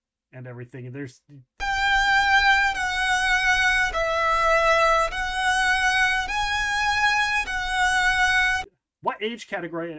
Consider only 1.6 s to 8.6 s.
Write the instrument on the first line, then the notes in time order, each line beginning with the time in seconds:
violin
1.60 G5
2.74 F#5
3.93 E5
5.11 F#5
6.27 G#5
7.46 F#5